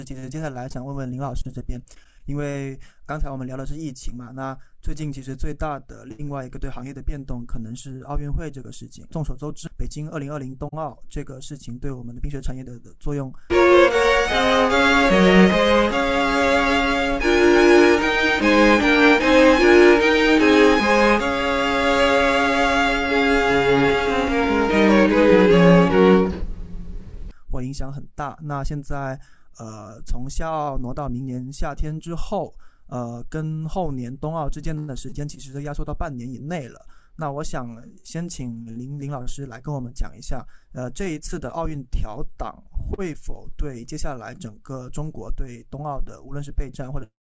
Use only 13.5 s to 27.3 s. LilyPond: <<
  \new Staff \with { instrumentName = "violin" } { \time 4/4 \tempo 4 = 150 cis''4 fis''2 f''4 | dis''2 f''2~ | f''4~ f''16 gis''2 g''8.~ | g''16 gis''4 g''4 gis''4.~ gis''16~ |
gis''16 g''4 gis''2 f''8.~ | f''1~ | f''1 | dis''8 cis''8 b'4 cis''4 ais'4 | }
  \new Staff \with { instrumentName = "violin" } { \time 4/4 ais'8 c''8 cis''4 dis''4 cis''4~ | cis''4 c''4 cis''2~ | cis''4~ cis''16 ais'2~ ais'8.~ | ais'16 c''4 ais'4 c''4 ais'8.~ |
ais'4~ ais'16 gis'4 c''4 cis''8.~ | cis''1 | gis'2. ais'4~ | ais'4 gis'2 fis'4 | }
  \new Staff \with { instrumentName = "viola" } { \time 4/4 f'4 ais'4 gis'2 | ais'4 gis'2.~ | gis'4~ gis'16 f'2 dis'8.~ | dis'4~ dis'16 d'4 dis'4 f'8.~ |
f'16 dis'2 gis'4.~ gis'16~ | gis'1 | cis'1 | dis'2 cis'2 | }
  \new Staff \with { instrumentName = "cello" } { \time 4/4 ais2 c'4 cis'4 | fis4 gis4 cis'2~ | cis'4~ cis'16 d'2 dis'8.~ | dis'16 gis4 ais4 c'4 d'8.~ |
d'16 dis'4 c'4 gis4 cis'8.~ | cis'1~ | cis'4 cis4 cis'8 c'8 ais8 gis8 | g4 gis8 fis8 f4 fis4 | }
>>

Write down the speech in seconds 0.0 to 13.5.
其实接下来想问问林老师这边，因为刚才我们聊的是疫情嘛，那最近其实最大的另外一个对行业的变动，可能是奥运会这个事情。众所周知，北京二零二零冬奥这个事情对我们的冰雪产业的作用